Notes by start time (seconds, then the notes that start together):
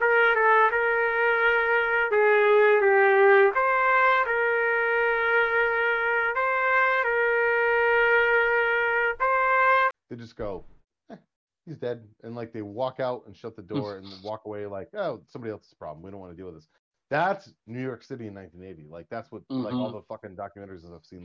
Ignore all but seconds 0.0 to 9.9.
0.00 A#4
0.35 A4
0.71 A#4
2.11 G#4
2.81 G4
3.55 C5
4.26 A#4
6.35 C5
7.04 A#4
9.20 C5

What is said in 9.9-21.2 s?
they just go, eh, "He's dead," and like they walk out and shut the door and walk away, like, "Oh, somebody else's problem. We don't want to deal with this." That's New York City in 1980. Like that's what like all Mhm. the fucking documentaries I've seen.